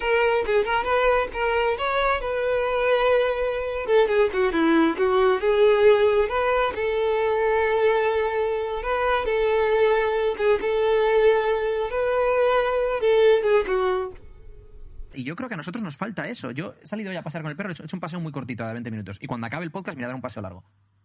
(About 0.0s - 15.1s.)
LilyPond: \new Staff \with { instrumentName = "violin" } { \time 4/4 \tempo 4 = 136 ais'4 gis'8 ais'8 b'4 ais'4 | cis''4 b'2.~ | b'8. a'8 gis'8 fis'8 e'4 fis'8.~ | fis'16 gis'2 b'4 a'8.~ |
a'1 | b'4 a'2~ a'8 gis'8 | a'2. b'4~ | b'4. a'4 gis'8 fis'4 | }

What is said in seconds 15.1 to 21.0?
Y yo creo que a nosotros nos falta eso. Yo he salido ya a pasear con el perro, he hecho, he hecho un paseo muy cortito de 20 minutos. Y cuando acabe el podcast, me voy a dar un paseo largo.